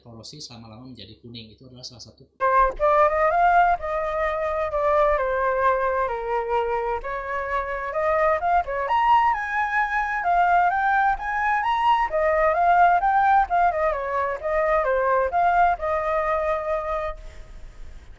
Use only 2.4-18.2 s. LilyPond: \new Staff \with { instrumentName = "flute" } { \time 4/4 \tempo 4 = 130 c''8. d''8. dis''8 f''4 dis''4~ | dis''4 d''4 c''2 | ais'2 cis''2 | dis''4 f''8 cis''8 ais''4 gis''4~ |
gis''4 f''4 g''4 gis''4 | ais''4 dis''4 f''4 g''4 | f''8 dis''8 cis''4 dis''4 c''4 | f''4 dis''2. | }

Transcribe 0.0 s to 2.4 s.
korosi selama-lama menjadi kuning. Itu adalah salah satu